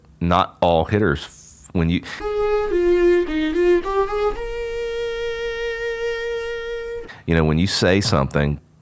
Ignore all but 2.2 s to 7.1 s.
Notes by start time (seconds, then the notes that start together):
2.20 G#4
2.71 F4
3.28 D#4
3.54 F4
3.84 G4
4.07 G#4
4.35 A#4